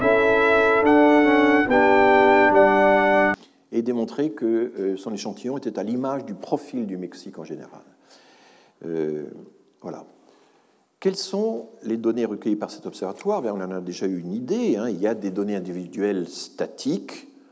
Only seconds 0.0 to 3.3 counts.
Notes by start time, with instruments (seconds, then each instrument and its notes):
0.00 tuba C#4, trombone E4, horn A4, trumpet E5
0.82 tuba D4, trombone D4, trumpet F#5
1.22 trombone C#4
1.68 tuba B3, trombone D4, horn G4, trumpet G5
2.50 tuba G3, horn D5, trumpet F#5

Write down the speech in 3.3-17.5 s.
et démontré que euh, son échantillon était à l'image du profil du Mexique en général. Voilà. Quelles sont les données recueillies par cet observatoire? On en a déjà eu une idée. Hein. Il y a des données individuelles statiques